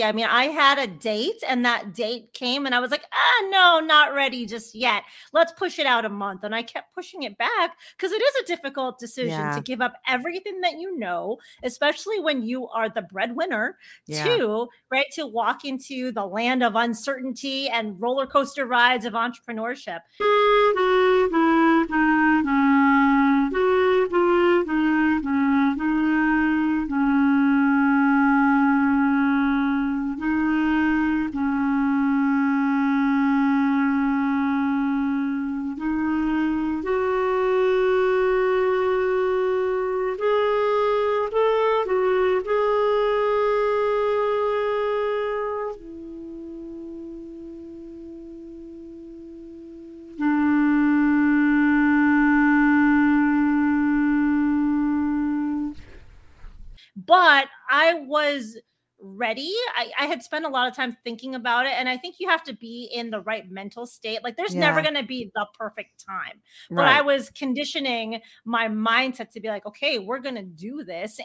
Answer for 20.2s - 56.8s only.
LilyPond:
\new Staff \with { instrumentName = "clarinet" } { \time 4/4 \tempo 4 = 54 gis'8 fis'8 e'8 dis'8 cis'4 fis'8 f'8 | dis'8 cis'8 dis'4 cis'2~ | cis'4 dis'4 cis'2~ | cis'2 dis'4 fis'4~ |
fis'2 gis'4 a'8 fis'8 | gis'2. e'4~ | e'2. d'4~ | d'1 | }